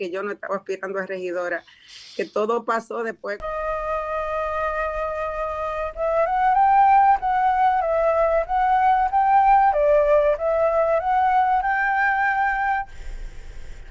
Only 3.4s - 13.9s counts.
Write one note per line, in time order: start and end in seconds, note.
3.40 5.93 D#5
5.95 6.26 E5
6.26 6.54 F#5
6.54 7.18 G5
7.20 7.81 F#5
7.81 8.44 E5
8.46 9.09 F#5
9.10 9.73 G5
9.73 10.36 D5
10.37 10.99 E5
10.99 11.62 F#5
11.62 12.88 G5